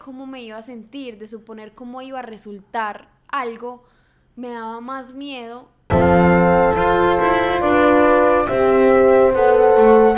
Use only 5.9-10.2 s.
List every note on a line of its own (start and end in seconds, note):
5.90 6.75 F3
5.90 6.75 C4
5.90 7.61 A4
5.90 6.74 F5
6.75 8.46 F4
6.75 7.19 F4
6.75 7.60 C5
7.20 7.61 E4
7.60 8.47 D4
7.60 8.47 B4
7.60 8.46 D5
8.46 9.35 C4
8.46 9.33 G4
8.46 10.17 C5
8.46 9.32 E5
9.34 9.76 B3
9.34 10.17 A4
9.34 10.17 F#5
9.76 10.17 A3